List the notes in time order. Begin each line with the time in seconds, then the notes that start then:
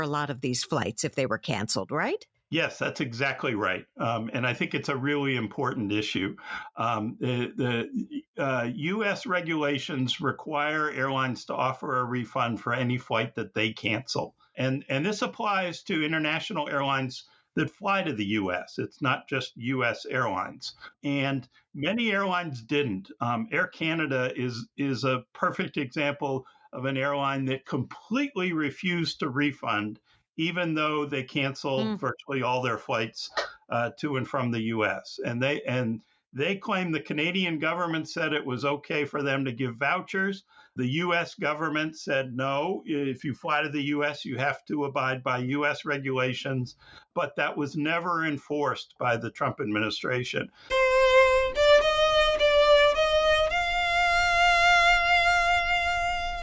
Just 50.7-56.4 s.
50.70 C5
51.55 D5
51.81 D#5
52.39 D5
52.94 D#5
53.50 F5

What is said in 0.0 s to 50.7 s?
a lot of these flights if they were canceled, right? Yes, that's exactly right. Um, and I think it's a really important issue. Um, the, the uh, U.S. regulations require airlines to offer a refund for any flight that they cancel. And, and this applies to international airlines that fly to the U.S. It's not just U.S. airlines, and many airlines didn't. Um, Air Canada is is a perfect example of an airline that completely refused to refund even though they canceled mm. virtually all their flights uh, to and from the U.S. and they and they claim the Canadian government said it was okay for them to give vouchers. The U.S. government said no. If you fly to the U.S., you have to abide by U.S. regulations. But that was never enforced by the Trump administration.